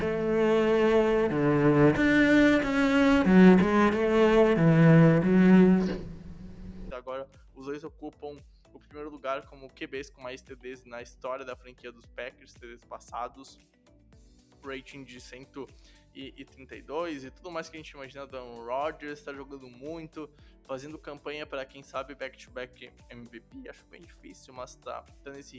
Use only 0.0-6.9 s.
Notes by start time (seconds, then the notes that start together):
0.00 A3
1.30 D3
1.96 D4
2.63 C#4
3.25 F#3
3.61 G#3
3.92 A3
4.56 E3
5.23 F#3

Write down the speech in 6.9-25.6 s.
agora os dois ocupam o primeiro lugar como QBs com mais TDs na história da franquia dos Packers, TDs passados rating de 132 e tudo mais que a gente imagina do Aaron Rodgers, está jogando muito, fazendo campanha para quem sabe back-to-back -back MVP, acho bem difícil, mas tá, tá nesse